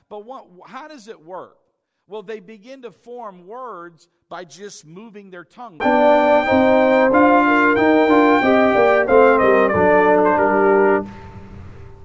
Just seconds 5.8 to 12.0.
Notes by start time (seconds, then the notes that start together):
5.80 B3 D4 D5 G5
6.45 C4 D#4 C5
7.10 D4 F4 F5
7.47 A#4
7.75 D#4 G5
8.06 D4 F4
8.41 C4 G4 D#5
8.74 A#3 D5
9.06 A3 C4 C5 F5
9.38 G3 A#4 D#5
9.68 F#3 A4 D5
9.74 D4
10.24 C5
10.37 G3 G4 A#4